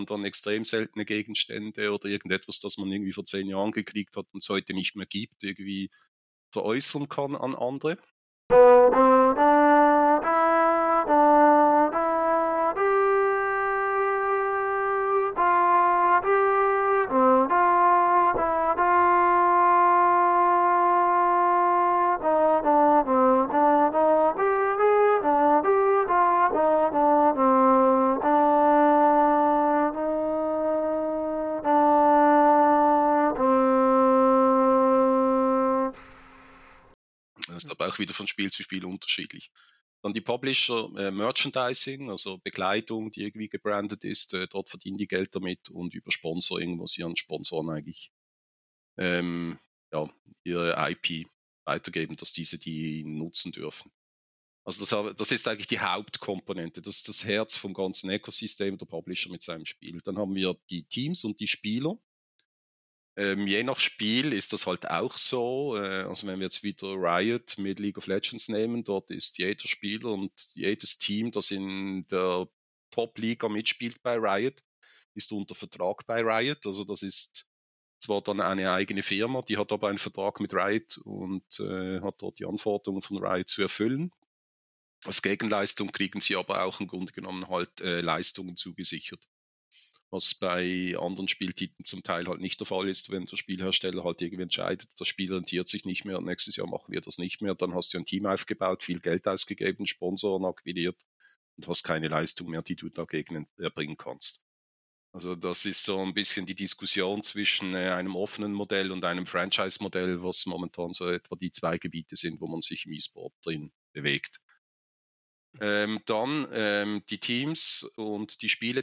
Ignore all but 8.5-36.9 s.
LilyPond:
\new Staff \with { instrumentName = "trombone" } { \time 4/4 \tempo 4 = 70 b8 c'8 d'4 e'4 d'4 | e'4 g'2. | f'4 g'4 c'8 f'4 e'8 | f'1 |
dis'8 d'8 c'8 d'8 dis'8 g'8 gis'8 d'8 | g'8 f'8 dis'8 d'8 c'4 d'4~ | d'4 dis'2 d'4~ | d'4 c'2. | }